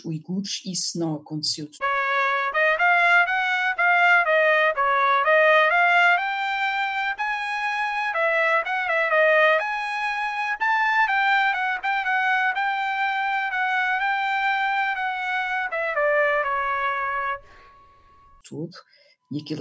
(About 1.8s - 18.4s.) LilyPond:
\new Staff \with { instrumentName = "trumpet" } { \time 4/4 \tempo 4 = 123 cis''4. dis''8 f''4 fis''4 | f''4 dis''4 cis''4 dis''4 | f''4 g''2 gis''4~ | gis''4 e''4 fis''8 e''8 dis''4 |
gis''2 a''4 g''4 | fis''8 g''8 fis''4 g''2 | fis''4 g''2 fis''4~ | fis''8 e''8 d''4 cis''2 | }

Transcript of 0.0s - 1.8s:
uigures isso não aconteceu de